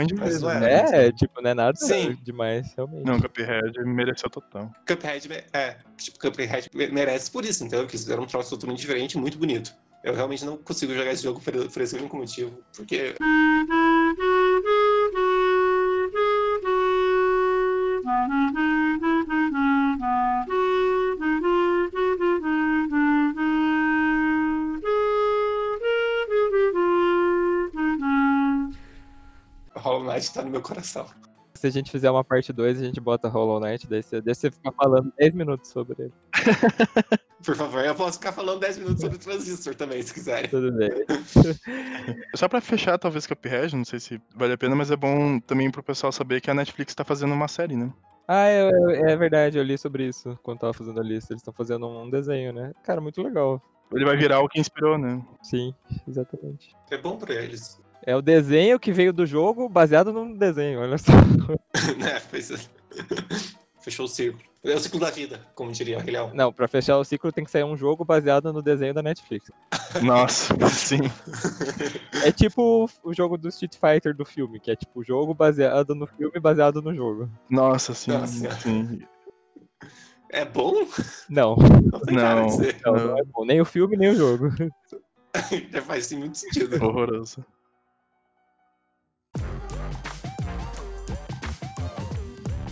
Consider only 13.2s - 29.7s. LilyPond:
\new Staff \with { instrumentName = "clarinet" } { \time 4/4 \tempo 4 = 124 dis'4 e'4 fis'4 gis'4 | fis'2 gis'4 fis'4~ | fis'2 b8 cis'8 dis'4 | e'8 dis'8 cis'4 b4 fis'4~ |
fis'8 dis'8 f'4 fis'8 f'8 dis'4 | d'4 dis'2. | gis'2 ais'4 gis'8 g'8 | f'2 dis'8 cis'4. | }